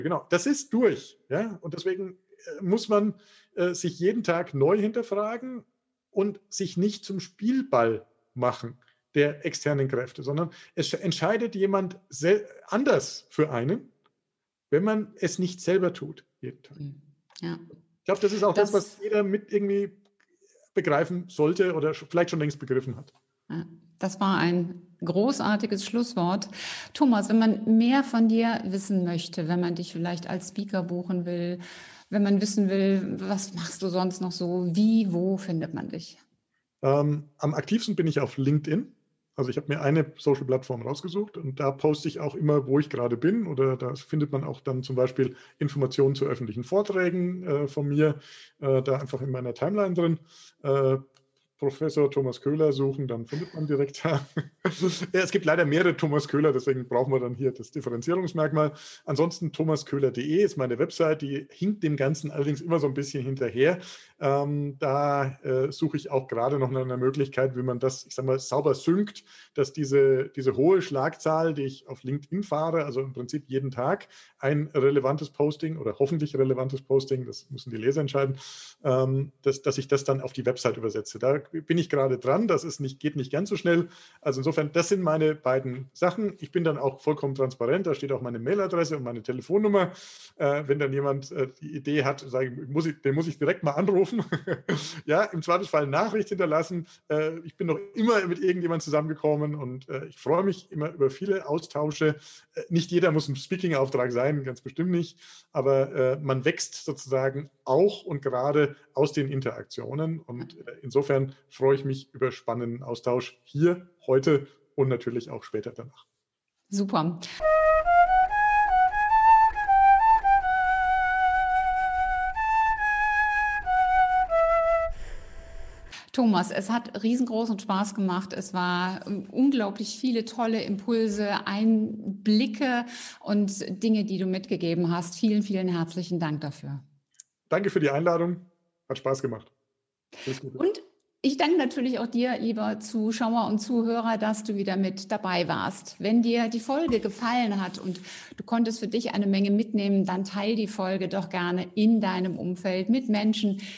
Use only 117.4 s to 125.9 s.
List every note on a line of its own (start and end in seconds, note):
117.40 117.83 D#5
117.84 118.05 F5
118.05 118.27 F#5
118.29 118.68 G#5
118.68 118.90 F#5
118.90 119.09 G#5
119.09 119.52 A5
119.54 119.65 G#5
119.67 119.98 G5
119.98 120.20 A5
120.22 120.41 G5
120.41 122.34 F#5
122.34 122.77 A5
122.77 123.63 G#5
123.63 124.27 F#5
124.28 124.92 E5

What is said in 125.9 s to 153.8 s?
Thomas, es hat riesengroßen Spaß gemacht. Es war ähm, unglaublich viele tolle Impulse, Einblicke und Dinge, die du mitgegeben hast. Vielen, vielen herzlichen Dank dafür. Danke für die Einladung. Hat Spaß gemacht. Und ich danke natürlich auch dir, lieber Zuschauer und Zuhörer, dass du wieder mit dabei warst. Wenn dir die Folge gefallen hat und du konntest für dich eine Menge mitnehmen, dann teil die Folge doch gerne in deinem Umfeld mit Menschen,